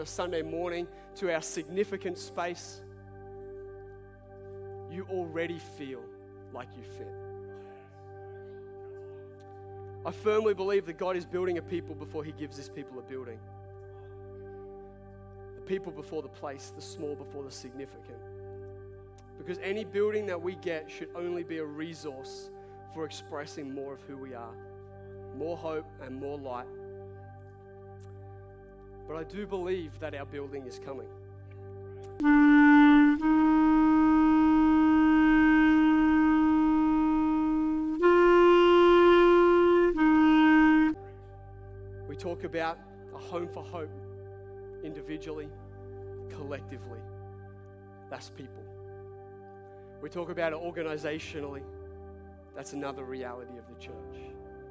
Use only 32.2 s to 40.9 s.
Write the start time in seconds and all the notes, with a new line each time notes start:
32.20 D4
33.17 D#4
37.99 F4
39.93 D#4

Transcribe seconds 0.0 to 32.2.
a Sunday morning to our significant space, you already feel like you fit. I firmly believe that God is building a people before He gives His people a building. People before the place, the small before the significant. Because any building that we get should only be a resource for expressing more of who we are more hope and more light but I do believe that our building is coming.